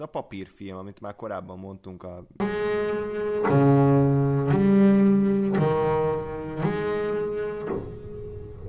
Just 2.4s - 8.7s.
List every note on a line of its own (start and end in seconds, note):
2.40 3.45 G#3
3.49 4.51 C#3
4.51 5.56 G3
5.58 6.62 D#3
6.62 7.68 G#3